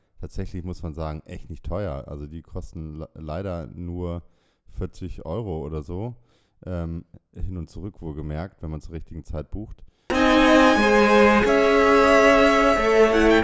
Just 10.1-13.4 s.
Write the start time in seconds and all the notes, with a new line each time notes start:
10.10 C4 D#4 D#5 G#5
10.76 G#3 G#4 C5
11.45 C#4 C#5 E5
12.76 A3 A4
13.11 E4 F#5
13.30 G5